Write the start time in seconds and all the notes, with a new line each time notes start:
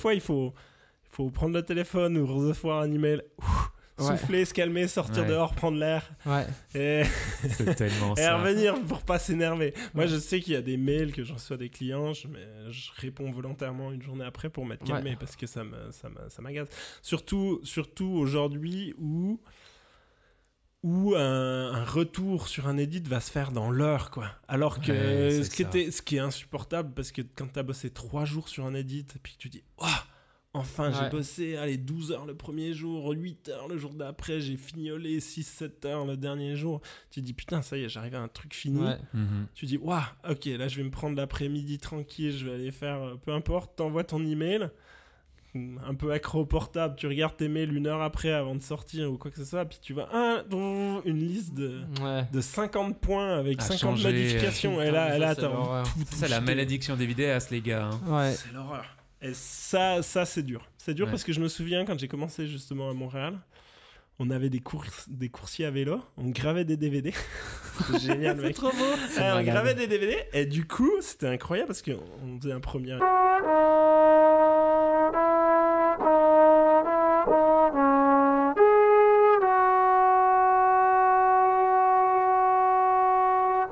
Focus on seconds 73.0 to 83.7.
73.00 F#4
73.43 D#4
75.12 E4
76.03 D#4
76.84 E4
77.29 D#4
77.72 C#4
78.56 G#4
79.41 F#4